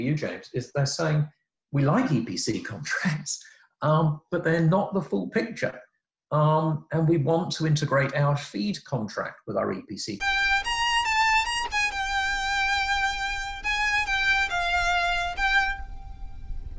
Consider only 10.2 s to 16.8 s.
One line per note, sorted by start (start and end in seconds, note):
10.20 10.63 G5
10.64 11.05 A#5
11.05 11.45 A5
11.45 11.66 A#5
11.71 11.91 G#5
11.91 13.62 G5
13.63 14.06 G#5
14.06 14.49 G5
14.50 15.35 F5
15.36 15.79 G5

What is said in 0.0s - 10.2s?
you, James, is they're saying, we like EPC contracts, um, but they're not the full picture. Um, and we want to integrate our FEED contract with our EPC